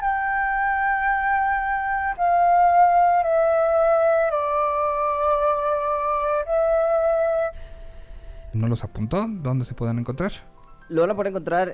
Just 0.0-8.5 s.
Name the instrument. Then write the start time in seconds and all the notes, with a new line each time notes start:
flute
0.00 G5
2.17 F5
3.23 E5
4.30 D5
6.45 E5